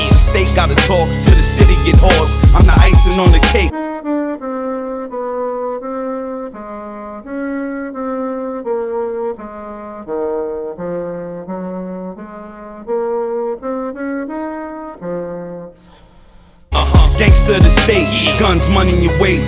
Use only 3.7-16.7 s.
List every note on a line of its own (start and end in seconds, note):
3.70 4.03 D#4
4.03 4.38 D4
4.39 5.09 C4
5.09 5.80 B3
5.80 6.50 C4
6.52 7.23 G#3
7.24 7.93 C#4
7.93 8.63 C4
8.63 9.34 A#3
9.37 10.05 G#3
10.05 10.76 D#3
10.76 11.46 F3
11.46 12.15 F#3
12.15 12.86 G#3
12.86 13.56 A#3
13.60 13.93 C4
13.93 14.27 C#4
14.27 14.97 D#4
15.00 15.71 F3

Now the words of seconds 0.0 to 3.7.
The state gotta talk to the city, get hoarse. I'm the icing on the cake.